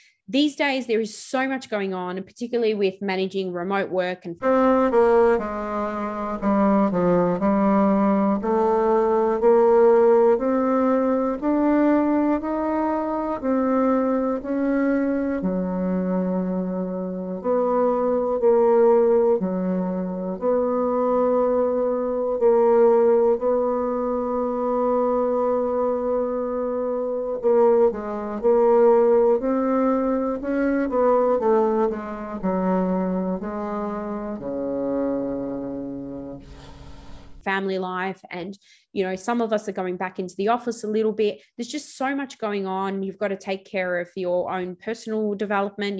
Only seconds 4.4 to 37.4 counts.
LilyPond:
\new Staff \with { instrumentName = "bassoon" } { \time 4/4 \tempo 4 = 60 c'8 ais8 gis4 g8 f8 g4 | a4 ais4 c'4 d'4 | dis'4 c'4 cis'4 fis4~ | fis4 b4 ais4 fis4 |
b2 ais4 b4~ | b2. ais8 gis8 | ais4 c'4 cis'8 b8 a8 gis8 | fis4 gis4 cis2 | }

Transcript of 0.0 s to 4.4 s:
these days there is so much going on and particularly with managing remote work and